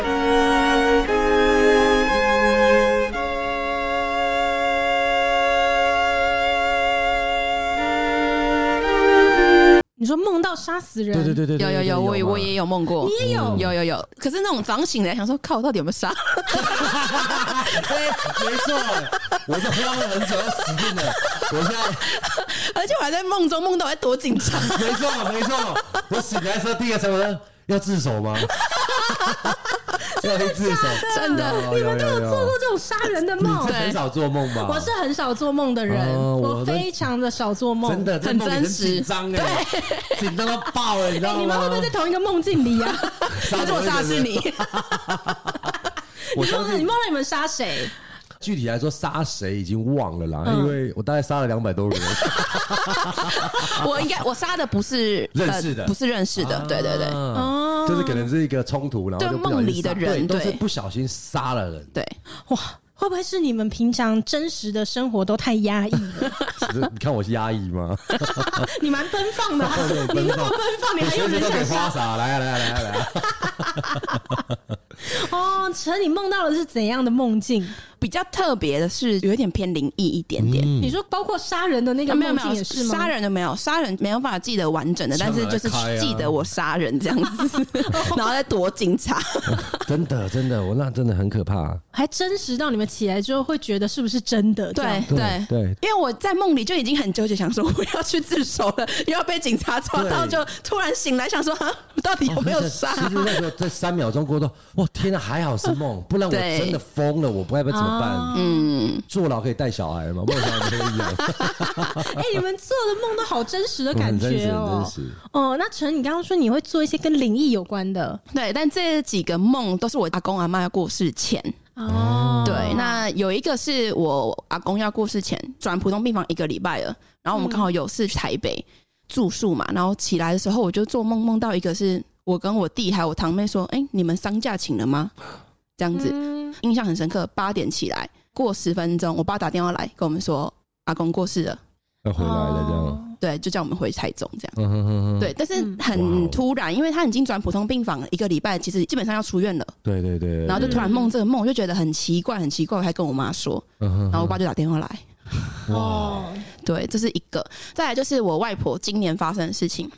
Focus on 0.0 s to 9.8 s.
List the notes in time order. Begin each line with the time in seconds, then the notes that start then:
0.00 A#3 C#4 A#4 F#5
1.06 C4 D#4 G#4 G#5
2.06 G#3 G#4 C5
3.11 C#4 C#5 F5
7.76 D4 A#4
8.80 D#4 G4 G5
9.33 D4 F4